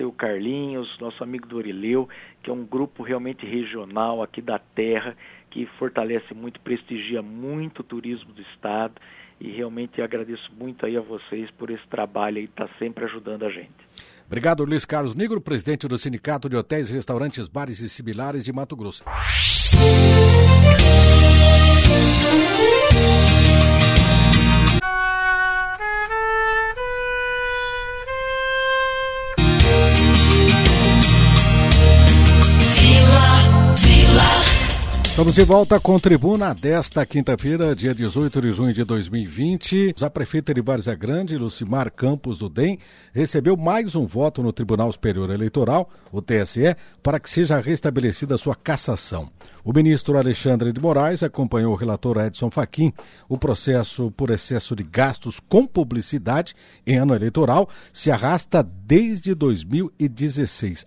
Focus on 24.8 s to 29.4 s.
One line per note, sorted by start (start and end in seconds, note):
24.80 25.78 F#4
25.78 26.08 G#4
26.08 26.74 A4
26.76 28.06 B4
28.06 29.37 C5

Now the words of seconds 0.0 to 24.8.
o Carlinhos, nosso amigo Dorileu, que é um grupo realmente regional aqui da terra que fortalece muito, prestigia muito o turismo do estado e realmente agradeço muito aí a vocês por esse trabalho aí, tá sempre ajudando a gente. Obrigado, Luiz Carlos Negro, presidente do Sindicato de Hotéis, Restaurantes, Bares e Similares de Mato Grosso.